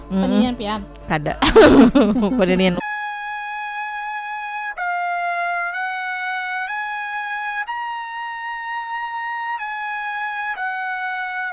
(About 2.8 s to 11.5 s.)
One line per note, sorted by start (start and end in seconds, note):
2.80 4.74 G#5
4.76 5.73 F5
5.73 6.68 F#5
6.68 7.64 G#5
7.67 9.59 A#5
9.59 10.56 G#5
10.56 11.53 F#5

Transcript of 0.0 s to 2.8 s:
paninian pian. Kada. paninian